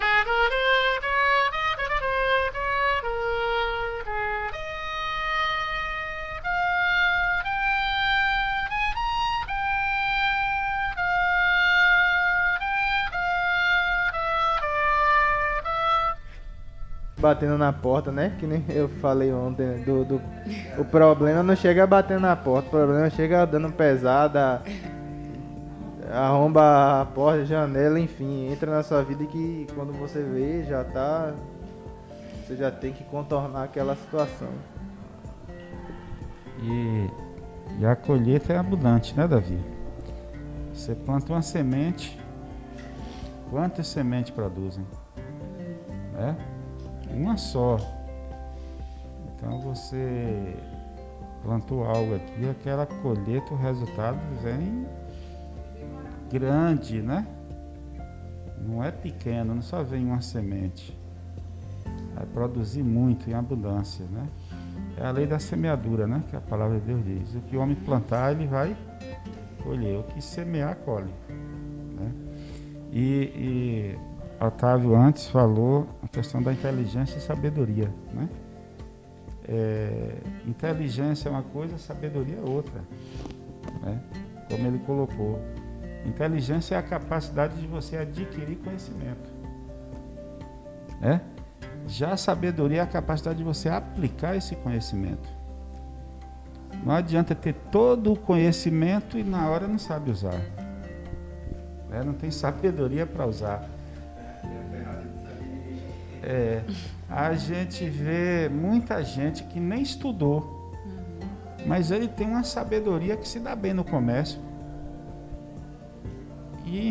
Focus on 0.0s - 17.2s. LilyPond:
\new Staff \with { instrumentName = "oboe" } { \time 4/4 \tempo 4 = 119 gis'8 ais'8 c''4 cis''4 dis''8 cis''16 d''16 | c''4 cis''4 ais'2 | gis'4 dis''2.~ | dis''8. f''2 g''4~ g''16~ |
g''4~ g''16 gis''8 ais''4 g''4~ g''16~ | g''4.~ g''16 f''2~ f''16~ | f''4 g''4 f''2 | e''4 d''2 e''4 | }